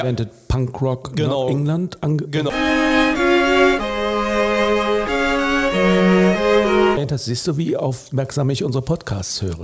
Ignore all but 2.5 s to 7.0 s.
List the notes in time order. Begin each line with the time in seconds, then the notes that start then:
2.50 C4 D#4 D#5 G#5
3.14 C#4 F4 C#5 F5
3.44 F#4
3.78 G#3 G#4 C5 D#5
5.07 C#4 C#5 F5
5.38 F#5
5.71 F#3 A#4 D#5
6.34 G#3 G#4 C5
6.64 F#4 A#4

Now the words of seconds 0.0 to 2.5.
Invented Punk Rock Genau. England ange Genau.